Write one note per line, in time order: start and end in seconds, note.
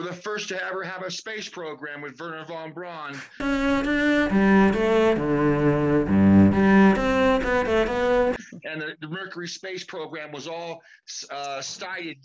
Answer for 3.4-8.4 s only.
3.40 3.84 C#4
3.84 4.30 D4
4.30 4.73 G3
4.73 5.16 A3
5.16 6.07 D3
6.07 6.52 G2
6.52 6.96 G3
6.96 7.41 C4
7.43 7.65 B3
7.65 7.86 A3
7.86 8.32 B3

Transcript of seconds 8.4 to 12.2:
and the, the Mercury space program was all uh, started